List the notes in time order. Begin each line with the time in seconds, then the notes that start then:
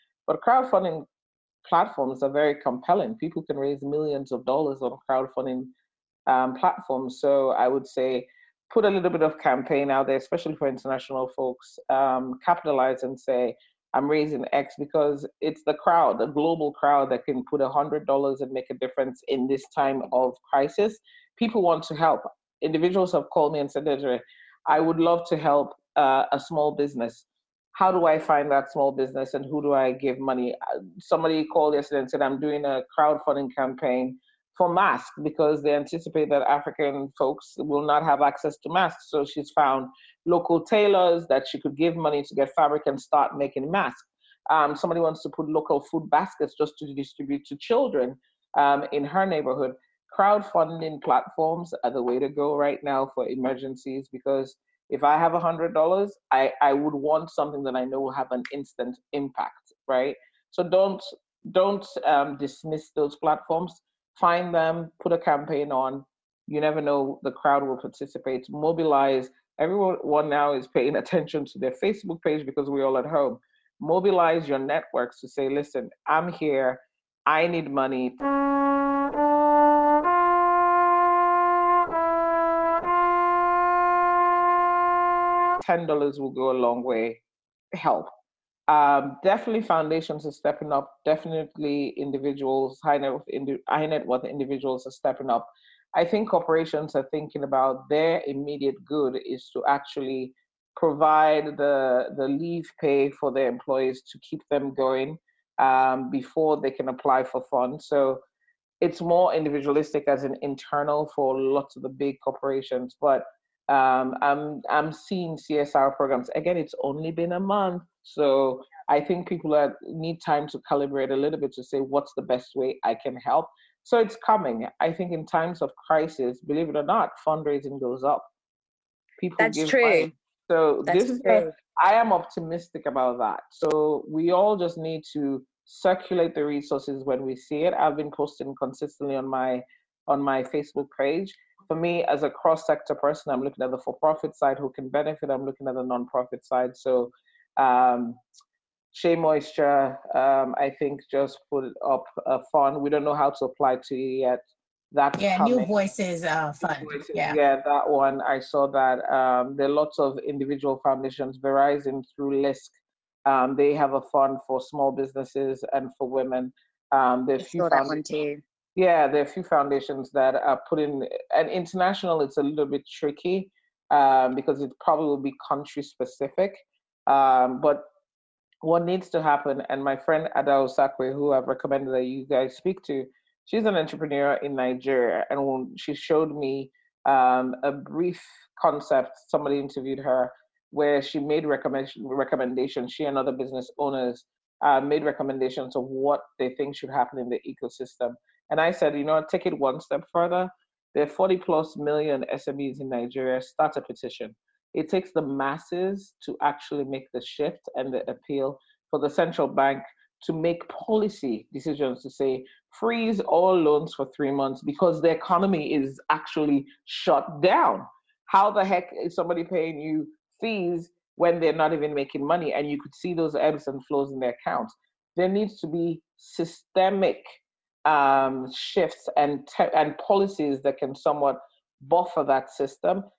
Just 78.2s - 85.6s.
78.20 C#4
79.13 D4
80.03 F4
81.90 E4
82.83 F4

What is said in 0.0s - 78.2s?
But crowdfunding platforms are very compelling. People can raise millions of dollars on crowdfunding um, platforms. So I would say put a little bit of campaign out there, especially for international folks. Um, capitalize and say, I'm raising X because it's the crowd, the global crowd that can put a hundred dollars and make a difference in this time of crisis. People want to help. Individuals have called me and said, I would love to help uh, a small business. How do I find that small business and who do I give money? Uh, somebody called yesterday and said, I'm doing a crowdfunding campaign for masks because they anticipate that African folks will not have access to masks. So she's found local tailors that she could give money to get fabric and start making masks. Um, somebody wants to put local food baskets just to distribute to children um, in her neighborhood. crowdfunding platforms are the way to go right now for emergencies because if I have a hundred dollars, I, I would want something that I know will have an instant impact, right? So don't don't um, dismiss those platforms. Find them, put a campaign on. You never know the crowd will participate. Mobilize. Everyone now is paying attention to their Facebook page because we're all at home. Mobilize your networks to say, listen, I'm here. I need money.